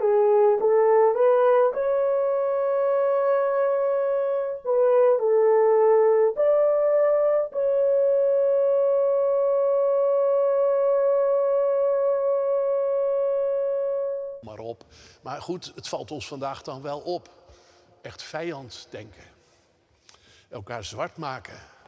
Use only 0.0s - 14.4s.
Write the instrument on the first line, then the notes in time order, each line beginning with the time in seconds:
horn
0.00 G#4
0.60 A4
1.14 B4
1.73 C#5
4.65 B4
5.19 A4
6.36 D5
7.52 C#5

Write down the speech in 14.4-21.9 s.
maar op. Maar goed, het valt ons vandaag dan wel op. Echt vijandsdenken. Elkaar zwart maken.